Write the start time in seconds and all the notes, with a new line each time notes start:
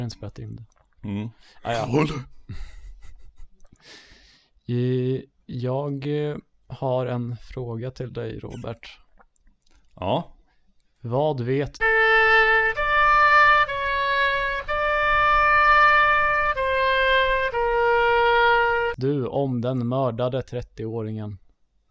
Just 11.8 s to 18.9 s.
11.80 A4
12.75 D5
13.67 C#5
14.67 D5
16.55 C5
17.52 A#4